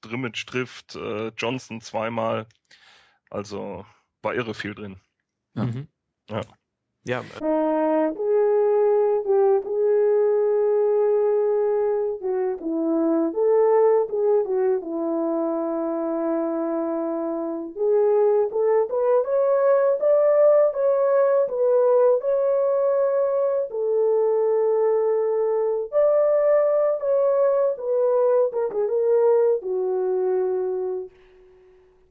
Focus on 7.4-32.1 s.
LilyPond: \new Staff \with { instrumentName = "horn" } { \time 4/4 \tempo 4 = 81 dis'4 gis'4. g'8 gis'4~ | gis'2~ gis'8 fis'8 e'4 | a'4 gis'8 fis'8 e'2~ | e'2 gis'4 a'8 b'8 |
cis''4 d''4 cis''4 b'4 | cis''2 a'2~ | a'4 d''4. cis''4 b'8~ | b'8 ais'16 gis'16 ais'4 fis'2 | }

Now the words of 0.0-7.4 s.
Drimmitsch trifft, äh, Johnson zweimal. Also war irre viel drin. Ja. Mhm. ja. Ja,